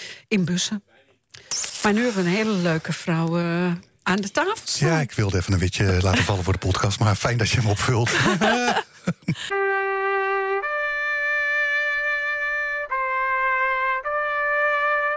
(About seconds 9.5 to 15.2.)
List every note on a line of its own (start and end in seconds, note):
9.50 10.62 G4
10.62 12.88 D5
12.90 14.03 C5
14.03 15.17 D5